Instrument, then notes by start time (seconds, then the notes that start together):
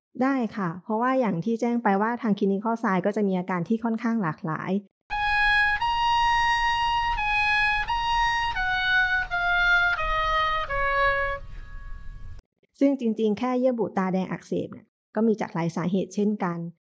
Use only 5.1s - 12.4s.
oboe
5.10 G#5
5.80 A#5
7.16 G#5
7.87 A#5
8.55 F#5
9.30 F5
9.97 D#5
10.68 C#5